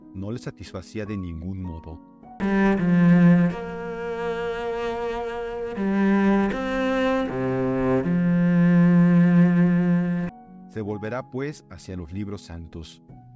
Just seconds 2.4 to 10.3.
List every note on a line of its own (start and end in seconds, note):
2.40 2.78 G3
2.78 3.50 F3
3.50 5.75 A#3
5.75 6.50 G3
6.52 7.27 C4
7.29 8.04 C3
8.04 10.29 F3